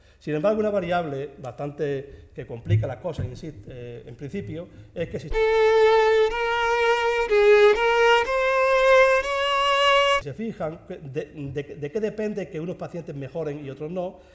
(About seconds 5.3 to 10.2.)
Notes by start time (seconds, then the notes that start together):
5.33 A4
6.30 A#4
7.29 G#4
7.75 A#4
8.25 C5
9.23 C#5